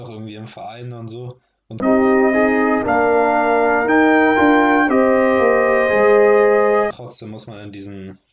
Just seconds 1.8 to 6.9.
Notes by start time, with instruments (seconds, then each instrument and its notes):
1.80 tuba C4, trombone D#4, horn G4, trumpet D#5
2.32 horn D#4, trombone G#4
2.82 tuba A#3, trombone D4, horn A#4, trumpet F5
3.84 tuba D#4, trombone D#4, trumpet G5
4.36 tuba D4, trombone F4
4.87 tuba C4, trombone G4, horn C5, trumpet D#5
5.38 tuba A#3
5.88 tuba G#3, trombone G#4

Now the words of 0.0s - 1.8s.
auch irgendwie im Verein und so. Und